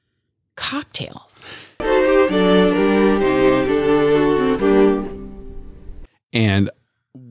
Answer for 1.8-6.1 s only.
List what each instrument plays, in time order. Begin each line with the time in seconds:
1.80 cello D#4, viola F#4, violin A4 C5
2.05 violin G4, viola G4
2.28 cello F#3, viola D4, violin A4 D5
2.72 violin G4 A#4
2.78 cello G3
3.20 cello C3, viola D#4, violin C5
3.67 cello D3, viola D4, violin A4
4.13 violin F#4
4.37 viola C4
4.57 cello G3, viola A#3, violin D4 G4